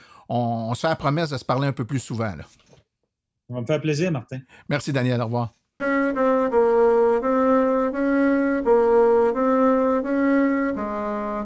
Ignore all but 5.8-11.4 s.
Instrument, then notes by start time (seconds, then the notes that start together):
bassoon
5.80 C#4
6.15 C4
6.51 A#3
7.21 C4
7.92 C#4
8.64 A#3
9.33 C4
10.03 C#4
10.75 G#3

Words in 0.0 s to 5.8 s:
on, se fait la promesse de se parler un peu plus souvent. Là. Ça va me faire plaisir, Martin. Merci, Daniel. Au revoir.